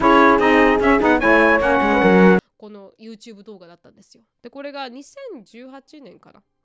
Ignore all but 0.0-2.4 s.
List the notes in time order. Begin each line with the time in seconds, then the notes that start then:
0.00 C#4 E4 G#4 C#5
0.39 C4 D#4 D#5
0.79 C#4 E5
0.99 B3 D#4 F#5
1.19 A3 E4 C#5 G#5
1.59 A#3 C#4 F#5
1.81 G#3
1.92 B4
2.02 F#3 A#4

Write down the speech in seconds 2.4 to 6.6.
この YouTube 動画だったんですよ。でこれが2018年かな。